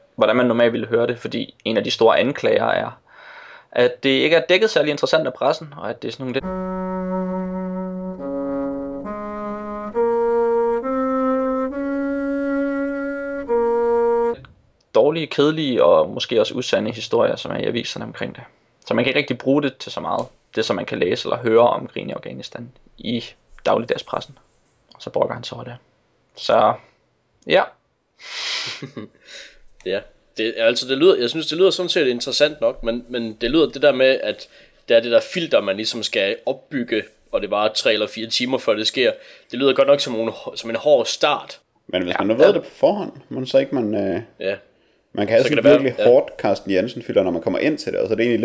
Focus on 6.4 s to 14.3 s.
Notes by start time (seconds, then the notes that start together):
6.42 F#3
8.17 C#3
9.03 G#3
9.93 A#3
10.81 C4
11.69 C#4
13.47 A#3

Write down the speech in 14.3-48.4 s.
lidt dårlige, kedelige og måske også usande historier, som er i aviserne omkring det. Så man kan ikke rigtig bruge det til så meget, det som man kan læse eller høre om krigen i Afghanistan i dagligdagspressen. Og så brokker han så over det. Så ja, Ja, det, altså det lyder, jeg synes det lyder sådan set interessant nok, men, men det lyder det der med, at der er det der filter, man ligesom skal opbygge, og det var 3 eller 4 timer før det sker. Det lyder godt nok som en, som en hård start. Men hvis man nu ved det på forhånd, man så ikke man... Øh, Ja, man kan have Så kan sådan det være- virkelig ja. hårdt Carsten Jensen filter, når man kommer ind til det, og så er det egentlig